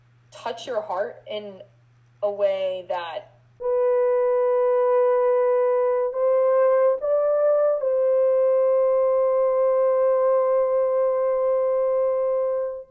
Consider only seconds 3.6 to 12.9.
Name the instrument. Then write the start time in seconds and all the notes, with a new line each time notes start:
horn
3.60 B4
6.13 C5
7.01 D5
7.81 C5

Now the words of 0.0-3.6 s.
touch your heart in a way that